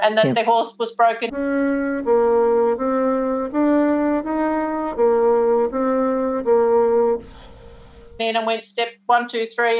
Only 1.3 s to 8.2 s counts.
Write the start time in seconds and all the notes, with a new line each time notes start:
1.30 C#4
2.05 A#3
2.77 C4
3.52 D4
4.23 D#4
4.96 A#3
5.71 C4
6.44 A#3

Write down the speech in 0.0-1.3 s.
and that Yep. their horse was broken